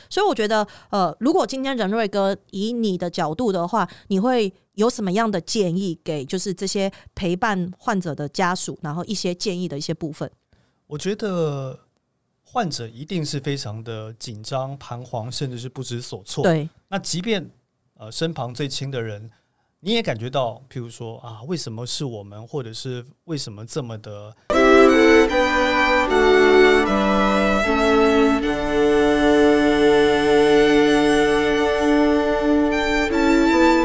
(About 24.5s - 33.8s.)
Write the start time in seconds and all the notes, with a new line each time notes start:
24.50 C4 E4 G4 E5
24.88 A4 F#5
25.28 B3 D4 B4 G5
26.06 A3 F#4 F#5
26.82 G3 B4 E5
27.63 A3 C#4 A4
28.41 D3 D4 F#5
31.55 D4
32.70 G5
33.09 C#4 E4 A5
33.50 B3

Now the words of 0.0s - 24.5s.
所以我觉得，呃，如果今天仁瑞哥以你的角度的话，你会有什么样的建议给就是这些陪伴患者的家属，然后一些建议的一些部分？我觉得患者一定是非常的紧张、彷徨，甚至是不知所措。对，那即便呃身旁最亲的人。你也感觉到，譬如说啊，为什么是我们，或者是为什么这么的